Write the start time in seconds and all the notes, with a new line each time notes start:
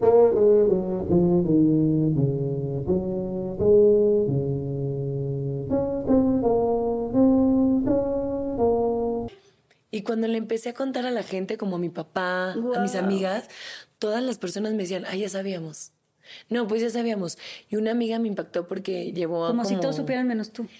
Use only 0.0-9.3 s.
0.01 A#3
0.34 G#3
0.69 F#3
1.09 F3
1.44 D#3
2.15 C#3
2.87 F#3
3.59 G#3
4.27 C#3
5.69 C#4
6.07 C4
6.42 A#3
7.13 C4
7.86 C#4
8.57 A#3